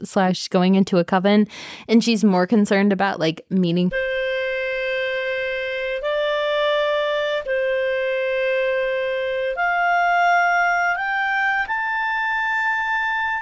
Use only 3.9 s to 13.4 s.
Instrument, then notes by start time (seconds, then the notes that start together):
clarinet
3.91 C5
6.02 D5
7.45 C5
9.56 F5
10.96 G5
11.67 A5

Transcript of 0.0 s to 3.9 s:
slash going into a coven, and she's more concerned about like meeting